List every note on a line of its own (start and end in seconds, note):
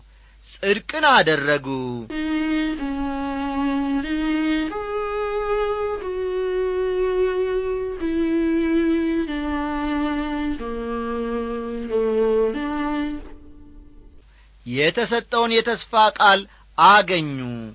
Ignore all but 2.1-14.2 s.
2.10 2.75 D#4
2.78 4.03 C#4
4.03 4.68 D#4
4.70 6.00 G#4
6.01 7.97 F#4
8.00 9.27 E4
9.27 10.58 D4
10.59 11.89 A#3
11.89 12.54 A3
12.54 13.19 D4